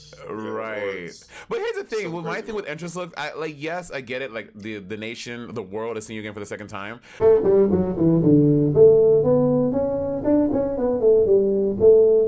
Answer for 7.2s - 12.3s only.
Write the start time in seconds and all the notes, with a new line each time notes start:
7.20 A3
7.43 G3
7.71 F#3
7.97 E3
8.22 D3
8.74 A3
9.23 B3
9.71 C#4
10.24 D4
10.52 C#4
10.77 B3
11.00 A3
11.26 G3
11.79 A3